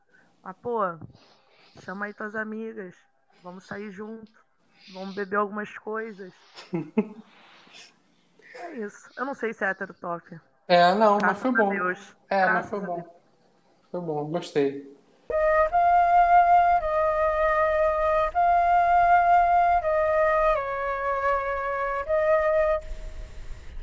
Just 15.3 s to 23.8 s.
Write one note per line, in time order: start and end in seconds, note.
15.30 15.68 D#5
15.71 16.80 F5
16.80 18.30 D#5
18.33 19.82 F5
19.82 20.55 D#5
20.55 22.05 C#5
22.05 22.80 D#5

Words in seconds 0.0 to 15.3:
Mas, pô, chama aí tuas amigas. Vamos sair junto. Vamos beber algumas coisas. é isso. Eu não sei se é hétero top. É, não, mas Graças foi a bom. Deus. É, mas Graças foi a bom. Foi bom, gostei.